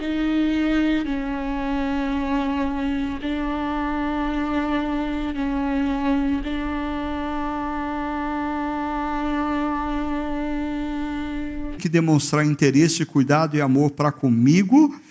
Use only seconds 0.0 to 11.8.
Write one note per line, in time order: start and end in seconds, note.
0.00 1.05 D#4
1.05 3.19 C#4
3.21 5.34 D4
5.34 6.41 C#4
6.44 11.78 D4